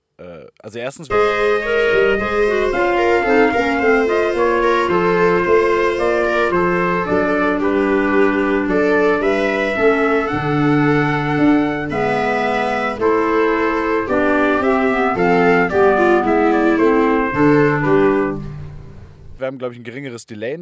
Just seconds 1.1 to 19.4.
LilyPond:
<<
  \new Staff \with { instrumentName = "trumpet" } { \time 4/4 \tempo 4 = 111 dis''2. f''4~ | f''4. dis''8 cis''4 c''4~ | c''4 d''4 c''4 d''4 | b'2 d''4 e''4~ |
e''4 fis''2. | e''2 c''2 | d''4 e''4 f''4 d''4 | e''8 d''8 c''2 b'4 | }
  \new Staff \with { instrumentName = "viola" } { \time 4/4 c''4 cis''4 c''4. ais'8 | a'8 ais'8 c''4. ais'8 a'4 | c''4. ais'8 a'2 | g'2 a'4 b'4 |
a'1 | b'2 a'2 | g'2 a'4 g'8 f'8 | e'2 a'4 g'4 | }
  \new Staff \with { instrumentName = "clarinet" } { \time 4/4 gis'4 ais'4 gis'8 fis'8 f'4 | dis'8 cis'8 c'8 f'2~ f'8~ | f'2. d'4~ | d'1 |
cis'4 d'2. | b2 e'2 | d'4 c'8 b8 c'4 b4~ | b4 c'4 d'2 | }
  \new Staff \with { instrumentName = "tuba" } { \time 4/4 gis4. g8 gis4 cis'4 | c'8 ais8 a4 ais4 f4 | a4 ais4 f4 fis4 | g2 fis4 g4 |
a4 d2 d'4 | gis2 a2 | b4 c'4 f4 g4 | gis4 a4 d4 g4 | }
>>